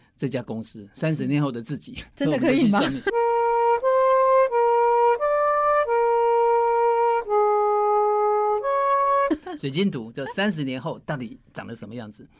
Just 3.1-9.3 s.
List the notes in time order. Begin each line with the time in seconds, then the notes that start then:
3.10 A#4
3.81 C5
4.48 A#4
5.18 D5
5.85 A#4
7.24 G#4
8.60 C#5